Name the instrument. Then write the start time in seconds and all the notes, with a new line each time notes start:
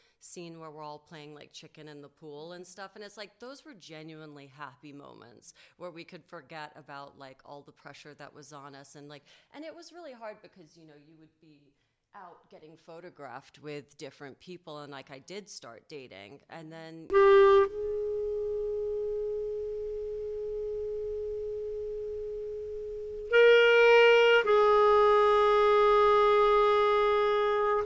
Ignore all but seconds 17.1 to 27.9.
clarinet
17.10 G4
17.66 G#4
23.31 A#4
24.44 G#4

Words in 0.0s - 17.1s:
scene where we're all playing like chicken in the pool and stuff, and it's like those were genuinely happy moments where we could forget about like all the pressure that was on us, and like, and it was really hard because you know you would be out getting photographed with different people and like I did start dating and then